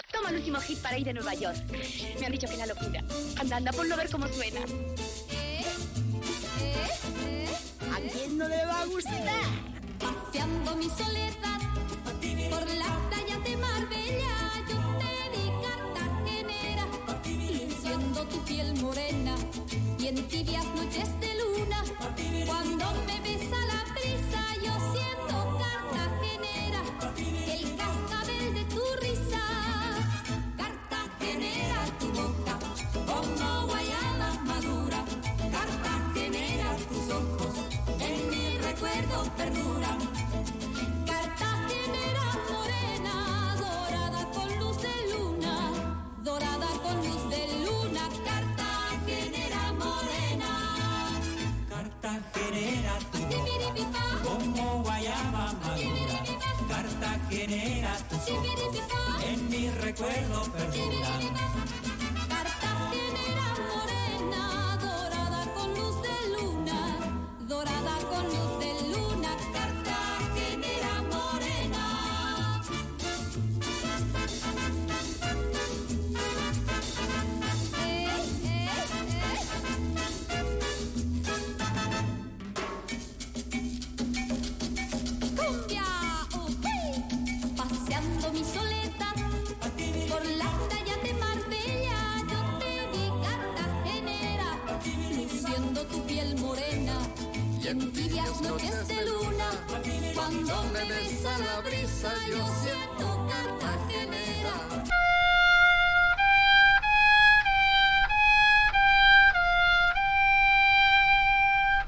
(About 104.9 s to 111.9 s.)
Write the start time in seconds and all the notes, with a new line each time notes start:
104.90 F5
106.17 G5
106.82 G#5
107.44 G5
108.09 G#5
108.73 G5
109.34 F5
109.94 G5